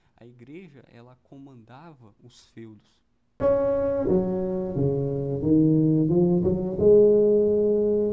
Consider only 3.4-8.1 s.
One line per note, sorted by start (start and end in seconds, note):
3.40 4.07 C#4
4.08 4.75 F#3
4.75 5.42 C#3
5.42 6.09 D#3
6.09 6.43 F3
6.43 6.77 F#3
6.79 8.13 G#3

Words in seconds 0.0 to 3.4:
A igreja ela comandava os feudos.